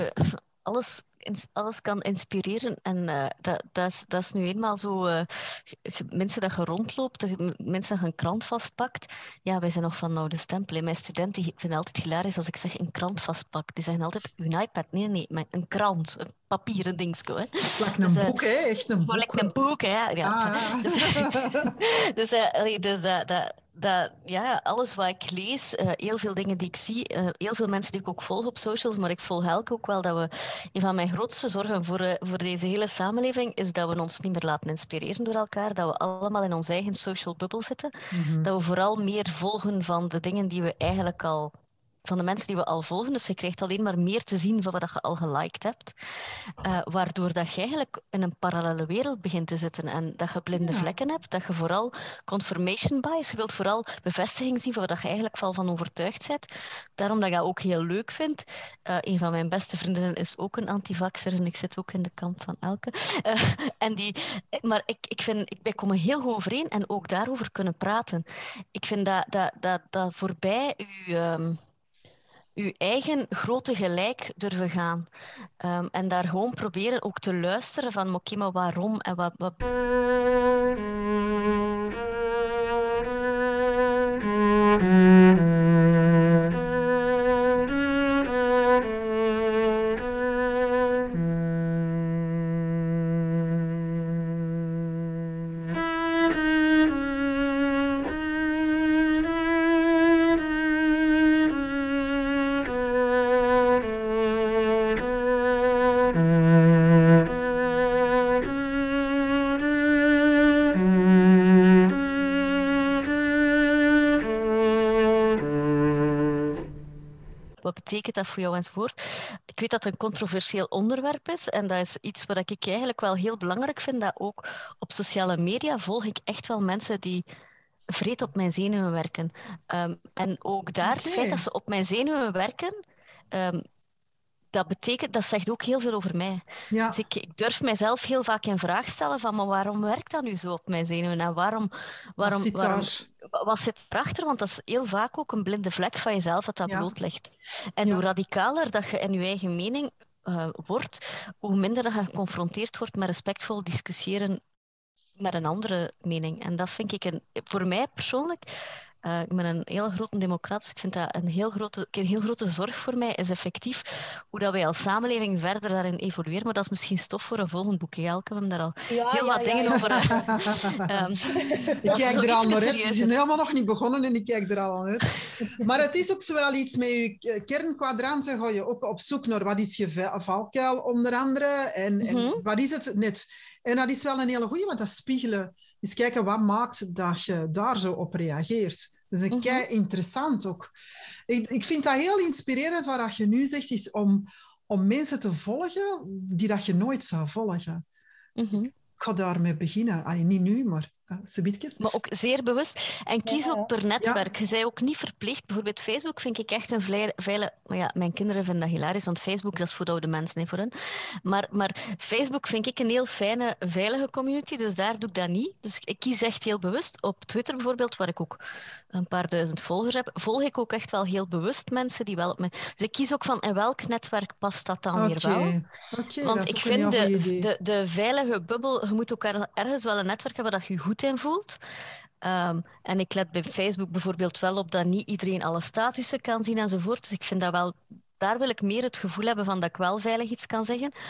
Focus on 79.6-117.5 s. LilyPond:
\new Staff \with { instrumentName = "cello" } { \time 4/4 \tempo 4 = 52 b4 gis4 ais4 b4 | gis8 fis8 e4 b4 cis'8 b8 | a4 b4 e2~ | e2 e'8 dis'8 cis'4 |
dis'4 e'4 dis'4 cis'4 | b4 a4 b4 e4 | b4 cis'4 d'4 fis4 | cis'4 d'4 a4 d4 | }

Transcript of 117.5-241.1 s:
wat, betekent dat voor jou enzovoort. Ik weet dat het een controversieel onderwerp is en dat is iets wat ik eigenlijk wel heel belangrijk vind, dat ook op sociale media volg ik echt wel mensen die vreed op mijn zenuwen werken. Um, en ook daar, okay. het feit dat ze op mijn zenuwen werken, um, dat betekent, dat zegt ook heel veel over mij. Ja. Dus ik, ik, durf mijzelf heel vaak in vraag stellen van, maar waarom werkt dat nu zo op mijn zenuwen? En waarom, waarom, wat, zit waarom, wat zit erachter? Want dat is heel vaak ook een blinde vlek van jezelf dat dat ja. bloot ligt. En ja. hoe radicaler dat je in je eigen mening uh, wordt, hoe minder dat je geconfronteerd wordt met respectvol discussiëren met een andere mening. En dat vind ik een, voor mij persoonlijk uh, ik ben een heel grote democrat, dus ik vind dat een heel grote, een heel grote zorg voor mij is effectief hoe dat wij als samenleving verder daarin evolueren. Maar dat is misschien stof voor een volgend boek. Elke, we hebben daar al ja, heel ja, wat ja, dingen over. um, ik kijk er al naar uit. Ze zijn helemaal nog niet begonnen en ik kijk er al aan uit. Maar het is ook zo wel iets met je kernkwadranten. Ga je ook op zoek naar wat is je valkuil, onder andere. En, mm -hmm. en mhm. wat is het net? En dat is wel een hele goeie, want dat spiegelen eens kijken wat maakt dat je daar zo op reageert. Dat is een kei interessant ook. Ik, ik vind dat heel inspirerend wat je nu zegt, is om, om mensen te volgen die dat je nooit zou volgen. Ik ga daarmee beginnen. Niet nu, maar Maar ook zeer bewust. En kies ook per netwerk. Je zei ook niet verplicht. Bijvoorbeeld Facebook vind ik echt een veilige... Maar ja, mijn kinderen vinden dat hilarisch, want Facebook dat is voor de oude mensen, niet voor hen. Maar, maar Facebook vind ik een heel fijne, veilige community, dus daar doe ik dat niet. Dus ik kies echt heel bewust. Op Twitter bijvoorbeeld, waar ik ook een paar duizend volgers heb, volg ik ook echt wel heel bewust mensen die wel op me... Dus ik kies ook van in welk netwerk past dat dan okay. weer wel. Okay, want ik vind de, de, de veilige bubbel, je moet ook ergens wel een netwerk hebben dat je goed in voelt. Um, en ik let bij Facebook bijvoorbeeld wel op dat niet iedereen alle statussen kan zien enzovoort. Dus ik vind dat wel daar wil ik meer het gevoel hebben van dat ik wel veilig iets kan zeggen.